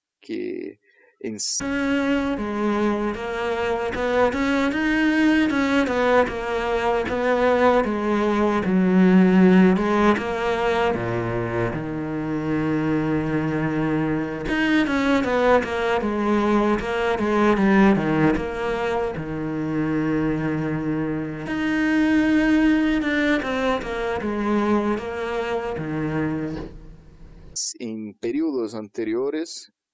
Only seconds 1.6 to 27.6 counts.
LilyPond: \new Staff \with { instrumentName = "cello" } { \time 4/4 \tempo 4 = 77 cis'4 gis4 ais4 b8 cis'8 | dis'4 cis'8 b8 ais4 b4 | gis4 fis4. gis8 ais4 | ais,4 dis2.~ |
dis8 dis'8 cis'8 b8 ais8 gis4 ais8 | gis8 g8 dis8 ais4 dis4.~ | dis4. dis'2 d'8 | c'8 ais8 gis4 ais4 dis4 | }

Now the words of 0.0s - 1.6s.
que en,